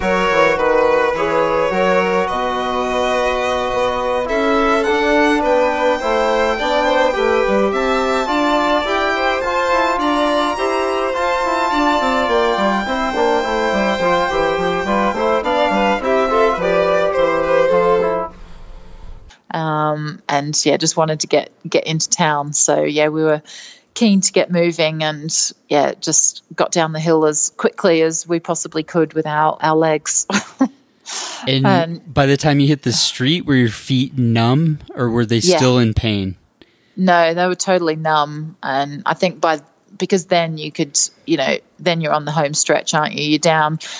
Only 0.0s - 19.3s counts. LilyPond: <<
  \new Staff \with { instrumentName = "violin" } { \time 4/4 \tempo 4 = 105 cis''4 b'4 cis''2 | dis''2.~ dis''8 e''8~ | e''8 fis''4 g''2~ g''8~ | g''4. a''2 g''8~ |
g''8 a''4 ais''2 a''8~ | a''4. g''2~ g''8~ | g''2. f''4 | e''4 d''4 c''2 | }
  \new Staff \with { instrumentName = "violin" } { \time 4/4 ais'4 b'2 ais'4 | b'2.~ b'8 a'8~ | a'4. b'4 c''4 d''8 | c''8 b'4 e''4 d''4. |
c''4. d''4 c''4.~ | c''8 d''2 c''4.~ | c''2 b'8 c''8 d''8 b'8 | g'8 a'8 b'4 c''8 b'8 a'4 | }
  \new Staff \with { instrumentName = "trombone" } { \time 4/4 fis'2 gis'4 fis'4~ | fis'2.~ fis'8 e'8~ | e'8 d'2 e'4 d'8~ | d'8 g'2 f'4 g'8~ |
g'8 f'2 g'4 f'8~ | f'2~ f'8 e'8 d'8 e'8~ | e'8 f'8 g'4 f'8 e'8 d'4 | e'8 f'8 g'2 f'8 e'8 | }
  \new Staff \with { instrumentName = "bassoon" } { \time 4/4 fis8 e8 dis4 e4 fis4 | b,2~ b,8 b4 cis'8~ | cis'8 d'4 b4 a4 b8~ | b8 a8 g8 c'4 d'4 e'8~ |
e'8 f'8 e'8 d'4 e'4 f'8 | e'8 d'8 c'8 ais8 g8 c'8 ais8 a8 | g8 f8 e8 f8 g8 a8 b8 g8 | c'4 f4 e4 f4 | }
>>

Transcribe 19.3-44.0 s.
um, and yeah, just wanted to get get into town. So yeah, we were keen to get moving, and yeah, just got down the hill as quickly as we possibly could without our legs. And And- by the time you hit the street, were your feet numb or were they Yeah. still in pain? No, they were totally numb, and I think by because then you could, you know, then you're on the home stretch, aren't you? You're down,